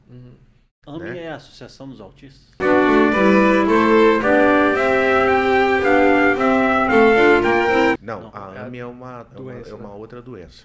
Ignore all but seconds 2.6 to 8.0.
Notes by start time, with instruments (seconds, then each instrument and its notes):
2.60 double bass B3, clarinet D4, violin F#4, trumpet D5
2.87 double bass A3
3.12 double bass G3, clarinet E4, violin B4
3.67 double bass A3, violin A4, trumpet C5
4.20 double bass B3, clarinet D4, violin G4, trumpet D5
4.73 double bass C4, clarinet C4, trumpet E5
5.27 trumpet G5
5.81 double bass B3, clarinet D4, trumpet F5
6.36 clarinet C4, double bass C4, trumpet E5
6.88 double bass A3, violin A4, trumpet F5
7.14 double bass D4, clarinet F4
7.42 double bass A#3, violin A#4, trumpet G5
7.68 double bass C4, clarinet E4